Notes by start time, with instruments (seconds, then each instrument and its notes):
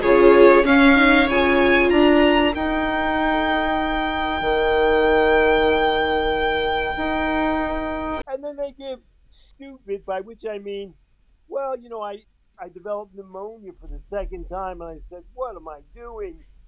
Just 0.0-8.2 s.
0.00 bassoon C#3, viola F4 G#4, violin C#5
0.63 bassoon C#4, viola C#4 C#5, violin F5
0.95 viola D#4
1.28 bassoon C#3, viola F4, violin G#5
1.89 bassoon D4, viola A#4, violin A#5
2.52 viola D#4, bassoon D#4, violin G5
4.41 bassoon D#3
6.97 bassoon D#4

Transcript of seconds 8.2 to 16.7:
And then they give stupid, by which I mean, well, you know, I, I developed pneumonia for the second time. And I said, what am I doing?